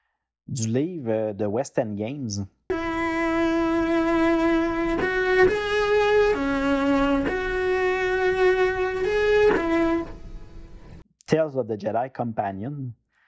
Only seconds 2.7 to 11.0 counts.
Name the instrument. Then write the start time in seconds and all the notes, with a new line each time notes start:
cello
2.70 E4
5.01 F#4
5.47 G#4
6.34 C#4
7.28 F#4
9.04 G#4
9.56 E4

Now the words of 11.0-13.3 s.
Tales of the Jedi Companion.